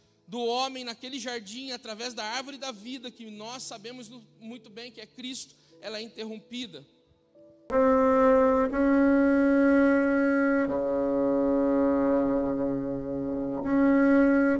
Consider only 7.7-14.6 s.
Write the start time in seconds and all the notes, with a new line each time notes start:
7.70 C4
8.71 C#4
10.67 C#3
13.63 C#4